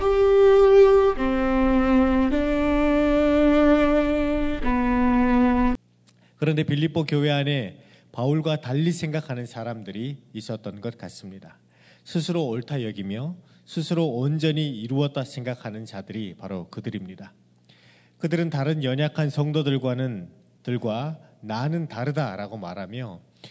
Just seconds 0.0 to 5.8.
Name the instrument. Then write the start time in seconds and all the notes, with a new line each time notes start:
viola
0.00 G4
1.16 C4
2.31 D4
4.63 B3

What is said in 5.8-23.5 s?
그런데 빌립보 교회 안에 바울과 달리 생각하는 사람들이 있었던 것 같습니다. 스스로 옳다 여기며 스스로 온전히 이루었다 생각하는 자들이 바로 그들입니다. 그들은 다른 연약한 성도들과는 들과 나는 다르다라고 말하며